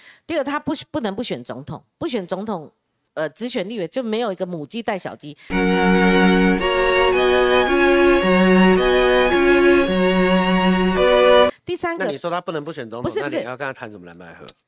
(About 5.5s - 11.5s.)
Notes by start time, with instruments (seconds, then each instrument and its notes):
5.50 cello F#3, viola C#4, violin A#4 F#5
6.58 cello A#3, viola F#4, violin C#5 A#5
7.12 cello B3, violin D#5 G#5
7.67 cello C#4, viola F4, violin C#5
8.21 cello F#3, viola F#4, violin A#5
8.76 cello B3, violin D#5 G#5
9.29 cello C#4, viola F4, violin C#5
9.85 cello F#3, viola F#4, violin A#5
10.95 cello B3, violin B4 D5